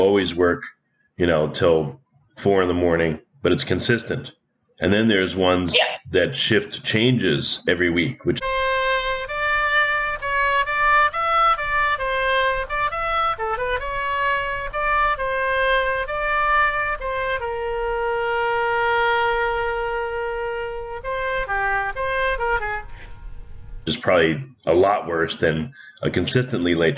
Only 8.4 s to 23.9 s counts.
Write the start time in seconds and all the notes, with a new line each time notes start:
8.40 C5
9.28 D5
10.21 C#5
10.65 D5
11.12 E5
11.57 D5
11.98 C5
12.69 D5
12.91 E5
13.38 A4
13.57 B4
13.79 C#5
14.72 D5
15.17 C5
16.07 D5
16.99 C5
17.40 A#4
21.03 C5
21.47 G4
21.95 C5
22.38 A#4
22.60 G#4